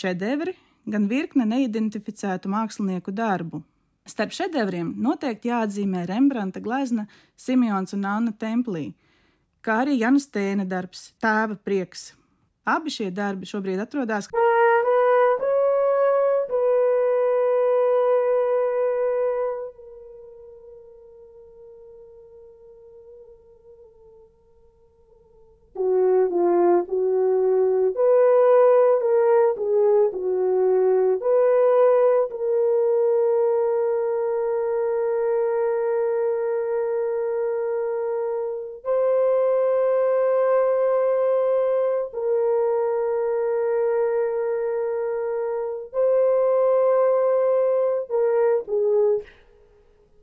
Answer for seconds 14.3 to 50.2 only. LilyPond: \new Staff \with { instrumentName = "horn" } { \time 4/4 \tempo 4 = 55 ais'8 b'8 cis''4 b'2~ | b'4 ais'2.~ | ais'2~ ais'8 fis'8 f'8 fis'8~ | fis'8 b'4 ais'8 gis'8 fis'4 b'8~ |
b'8 ais'2.~ ais'8~ | ais'2~ ais'8 c''4.~ | c''4. ais'2~ ais'8~ | ais'4 c''2 ais'8 gis'8 | }